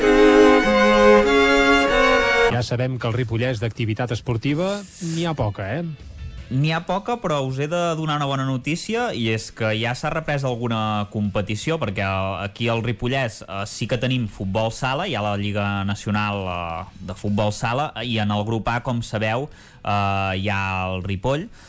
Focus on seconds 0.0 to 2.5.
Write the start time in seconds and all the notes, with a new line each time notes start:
0.00 C4 D#4 G#4 F#5
0.62 G#3 G#4 C5
1.23 C#4 C#5 F5
1.88 C4 A#4 F#5
2.21 A#3